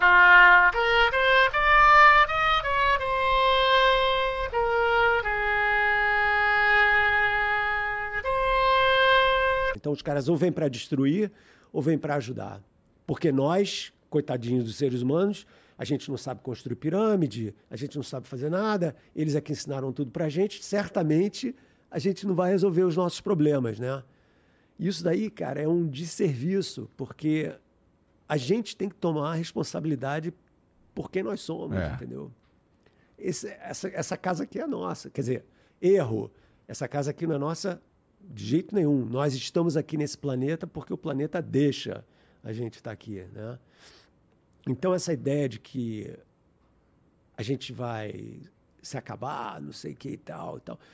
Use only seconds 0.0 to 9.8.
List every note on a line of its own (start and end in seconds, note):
0.00 0.72 F4
0.73 1.11 A#4
1.12 1.49 C5
1.52 2.27 D5
2.27 2.63 D#5
2.63 2.99 C#5
2.99 4.49 C5
4.52 5.23 A#4
5.23 8.23 G#4
8.23 9.73 C5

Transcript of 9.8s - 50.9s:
Então, os caras ou vêm para destruir ou vêm para ajudar. Porque nós, coitadinhos dos seres humanos, a gente não sabe construir pirâmide, a gente não sabe fazer nada, eles é que ensinaram tudo para a gente, certamente a gente não vai resolver os nossos problemas, né? Isso daí, cara, é um desserviço, porque a gente tem que tomar a responsabilidade por quem nós somos, é. entendeu? Esse, essa, essa casa aqui é nossa. Quer dizer, erro. Essa casa aqui não é nossa de jeito nenhum. Nós estamos aqui nesse planeta porque o planeta deixa a gente estar aqui, né? Então, essa ideia de que a gente vai se acabar, não sei o que e tal, e tal.